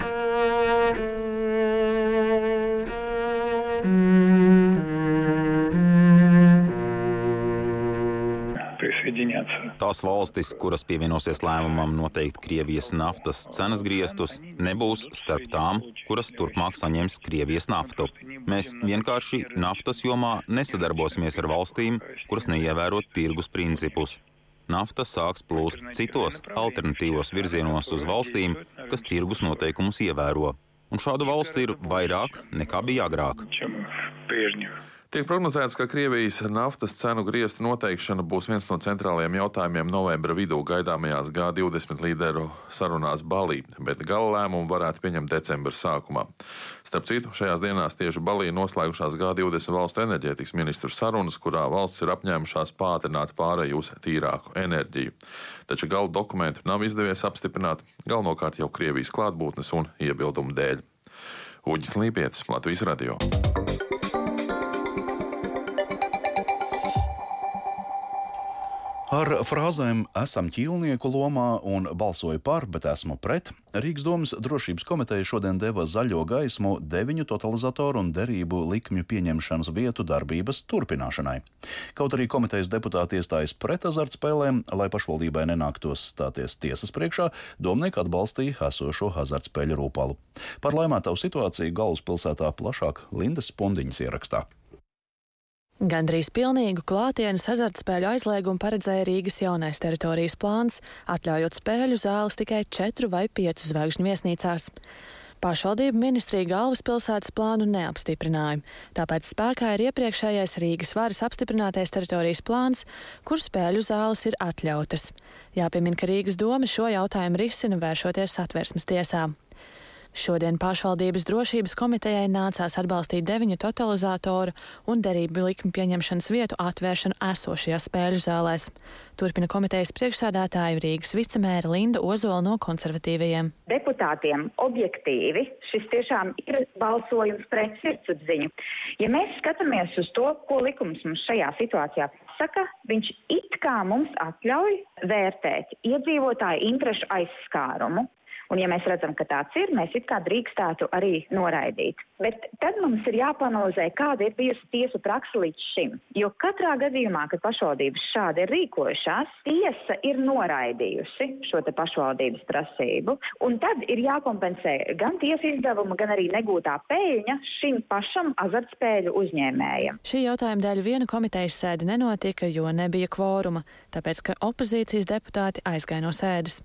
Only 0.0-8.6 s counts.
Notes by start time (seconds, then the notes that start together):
0.00 A#3
0.96 A3
2.87 A#3
3.83 F#3
4.75 D#3
5.72 F3
6.67 A#2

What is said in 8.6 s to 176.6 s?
Tās valstis, kuras pievienosies lēmumam noteikt Krievijas naftas cenas griestus, nebūs starp tām, kuras turpmāk saņems Krievijas naftu. Mēs vienkārši naftas jomā nesadarbosimies ar valstīm, kuras neievēro tirgus principus nafta sāks plūst citos alternatīvos virzienos uz valstīm, kas tirgus noteikumus ievēro. Un šādu valstu ir vairāk nekā bija agrāk. Tiek prognozēts, ka Krievijas naftas cenu griestu noteikšana būs viens no centrālajiem jautājumiem novembra vidū gaidāmajās G20 līderu sarunās Balī, bet gala lēmumu varētu pieņemt decembra sākumā. Starp citu, šajās dienās tieši Balī noslēgušās G20 valstu enerģētikas ministru sarunas, kurā valsts ir apņēmušās pātrināt pārēju uz tīrāku enerģiju. Taču gala dokumentu nav izdevies apstiprināt, galvenokārt jau Krievijas klātbūtnes un iebildumu dēļ. Uģis Lībijams, Latvijas Radio. Ar frāzēm esam ķīlnieku lomā un balsoju par, bet esmu pret, Rīgas domas drošības komiteja šodien deva zaļo gaismu deviņu totalizatoru un derību likmju pieņemšanas vietu darbības turpināšanai. Kaut arī komitejas deputāti iestājas pret azartspēlēm, lai pašvaldībai nenāktos stāties tiesas priekšā, domnieki atbalstīja esošo azartspēļu rūpalu. Par laimētavu situāciju galvaspilsētā plašāk Lindas Pundiņas ierakstā. Gandrīz pilnīgu klātienes azartspēļu aizliegumu paredzēja Rīgas jaunais teritorijas plāns, atļaujot spēļu zāles tikai četru vai piecu zvaigžņu viesnīcās. Pašvaldību ministrija galvaspilsētas plānu neapstiprināja, tāpēc spēkā ir iepriekšējais Rīgas varas apstiprinātais teritorijas plāns, kur spēļu zāles ir atļautas. Jāpiemin, ka Rīgas doma šo jautājumu risina vēršoties satversmes tiesā. Šodien pašvaldības drošības komitejai nācās atbalstīt deviņu totalizatoru un derību likmi pieņemšanas vietu atvēršanu esošajās spēļu zālēs. Turpina komitejas priekšsādātāju Rīgas vicemēra Linda Ozola no konservatīvajiem. Deputātiem objektīvi šis tiešām ir balsojums pret sirdsapziņu. Ja mēs skatāmies uz to, ko likums mums šajā situācijā pasaka, viņš it kā mums atļauj vērtēt iedzīvotāju interešu aizskārumu. Un, ja mēs redzam, ka tāds ir, mēs it kā drīkstētu arī noraidīt. Bet tad mums ir jāpanalizē, kāda ir bijusi tiesu praksa līdz šim. Jo katrā gadījumā, kad pašvaldības šādi ir rīkojušās, tiesa ir noraidījusi šo pašvaldības prasību. Un tad ir jākompensē gan tiesa izdevuma, gan arī negūtā peļņa šim pašam azartspēļu uzņēmējam. Šī jautājuma dēļ viena komitejas sēde nenotika, jo nebija kvoruma, tāpēc, ka opozīcijas deputāti aizgāja no sēdes.